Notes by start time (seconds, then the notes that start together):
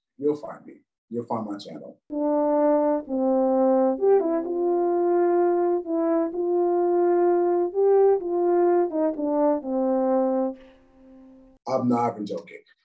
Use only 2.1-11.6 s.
2.10 D4
3.07 C4
3.98 G4
4.20 E4
4.44 F4
5.84 E4
6.33 F4
7.73 G4
8.20 F4
8.90 D#4
9.16 D4
9.61 C4